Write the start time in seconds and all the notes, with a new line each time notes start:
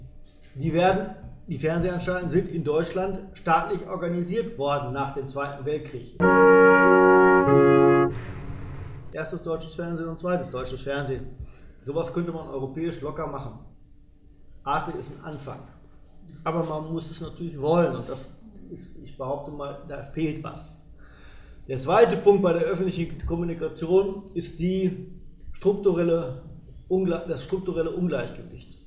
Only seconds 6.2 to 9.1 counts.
6.20 F#3 C#4 A#4
6.82 F#4
7.46 C#3 F4 G#4